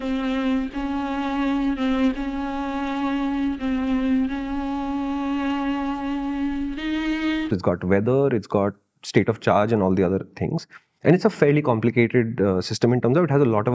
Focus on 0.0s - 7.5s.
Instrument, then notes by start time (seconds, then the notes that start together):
viola
0.00 C4
0.73 C#4
1.76 C4
2.15 C#4
3.58 C4
4.29 C#4
6.77 D#4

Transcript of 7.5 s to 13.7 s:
It's got weather, it's got state of charge, and all the other things. And it's a fairly complicated uh, system in terms of it has a lot of